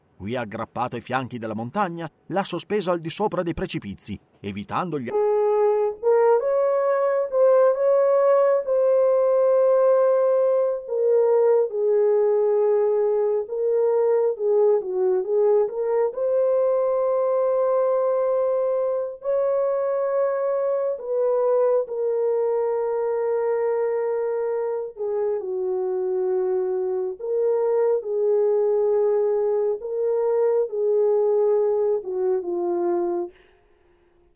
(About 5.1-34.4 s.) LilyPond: \new Staff \with { instrumentName = "horn" } { \time 4/4 \tempo 4 = 68 gis'4 ais'8 cis''4 c''8 cis''4 | c''2~ c''8 ais'4 gis'8~ | gis'4. ais'4 gis'8 fis'8 gis'8 | ais'8 c''2.~ c''8 |
cis''2 b'4 ais'4~ | ais'2~ ais'8 gis'8 fis'4~ | fis'4 ais'4 gis'2 | ais'4 gis'4. fis'8 f'4 | }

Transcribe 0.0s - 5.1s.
Qui aggrappato ai fianchi della montagna, l'ha sospeso al di sopra dei precipizi, evitando gli